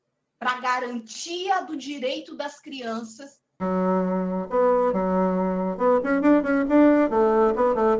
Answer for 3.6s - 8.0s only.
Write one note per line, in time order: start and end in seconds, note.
3.60 4.47 F#3
4.50 4.93 B3
4.93 5.77 F#3
5.77 5.99 B3
6.03 6.21 C#4
6.21 6.42 D4
6.42 6.64 C#4
6.68 7.10 D4
7.10 7.54 A3
7.55 7.74 B3
7.74 7.96 A3